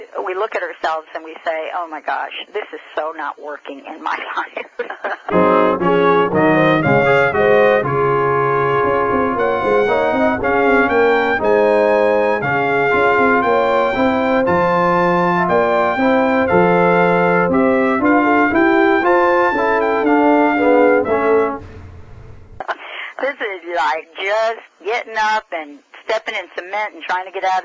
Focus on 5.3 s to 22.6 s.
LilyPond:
<<
  \new Staff \with { instrumentName = "trumpet" } { \time 4/4 \tempo 4 = 118 gis'4 cis''4 dis''4 f''4 | dis''4 cis''2. | fis''2 f''4 g''4 | gis''2 f''2 |
g''2 a''2 | g''2 f''2 | e''4 f''4 g''4 a''4~ | a''8 g''8 f''2 e''4 | }
  \new Staff \with { instrumentName = "horn" } { \time 4/4 dis'4 gis'4 ais'8 c''8 cis''4 | c''4 gis'2. | cis''8 c''8 cis''8 dis''8 gis'4 ais'4 | c''2 gis'2 |
cis''4 c''2~ c''8. e''16 | d''4 c''2.~ | c''4 b'8 a'8 g'4 c''4 | a'2 gis'4 a'4 | }
  \new Staff \with { instrumentName = "trombone" } { \time 4/4 c'4 cis'4 fis4 gis8 gis'8 | fis'4 f'2.~ | f'4 dis'4 cis'2 | dis'2 cis'4 f'4~ |
f'4 e'4 f'2~ | f'4 e'4 a'2 | g'4 f'4 e'4 f'4 | e'4 d'4 b4 cis'4 | }
  \new Staff \with { instrumentName = "tuba" } { \time 4/4 fis4 f4 dis4 cis4 | gis4 cis2 cis'8 c'8 | ais8 gis8 ais8 c'8 cis'8 c'8 ais4 | gis2 cis4 cis'8 c'8 |
ais4 c'4 f2 | ais4 c'4 f2 | c'4 d'4 e'4 f'4 | cis'4 d'2 a4 | }
>>